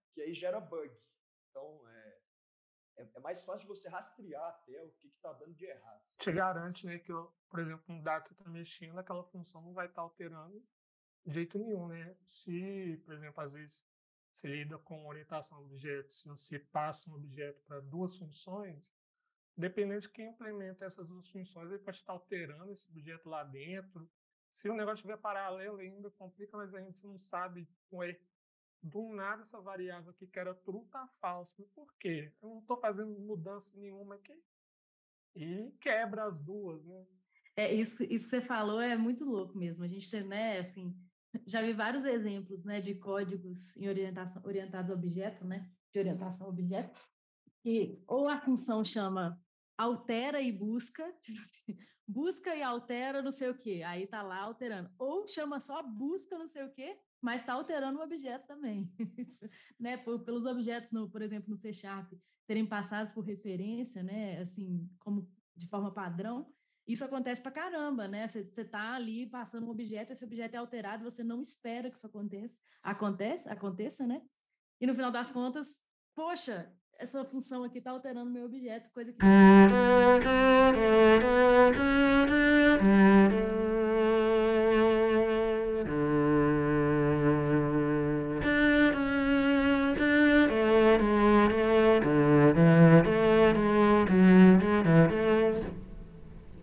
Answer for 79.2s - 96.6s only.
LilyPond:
\new Staff \with { instrumentName = "cello" } { \time 4/4 \tempo 4 = 117 g4 b4 c'4 a4 | b4 cis'4 d'4 g4 | a1~ | a4 d2.~ |
d2 d'4 cis'4~ | cis'4 d'4 a4 gis4 | a4 d4 e4 a4 | gis4 fis4 gis8 e8 a4 | }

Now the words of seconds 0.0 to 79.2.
Que aí gera bug. Então, é, é, é, mais fácil você rastrear até o que está dando de errado. Te garante, né, que, por exemplo, um dado que você está mexendo, aquela função não vai estar tá alterando de jeito nenhum, né? Se, por exemplo, às vezes você lida com orientação a objetos, se você passa um objeto para duas funções, dependendo de quem implementa essas duas funções, ele pode estar alterando esse objeto lá dentro. Se o negócio estiver paralelo ainda, complica, mas a gente não sabe, ué, do nada essa variável aqui que era true tá falso. Por quê? Eu não estou fazendo mudança nenhuma aqui. E quebra as duas, né? É, isso, isso que você falou é muito louco mesmo. A gente tem, né, assim, já vi vários exemplos, né, de códigos em orientação, orientados a objeto, né, de orientação a objeto, que ou a função chama altera e busca, tipo assim, busca e altera não sei o quê, aí tá lá alterando, ou chama só busca não sei o quê, mas está alterando o objeto também, né? Pelos objetos, no, por exemplo, no C Sharp, serem passados por referência, né? Assim, como de forma padrão, isso acontece para caramba, né? Você está ali passando um objeto, esse objeto é alterado, você não espera que isso aconteça, acontece, aconteça, né? E no final das contas, poxa, essa função aqui está alterando meu objeto, coisa que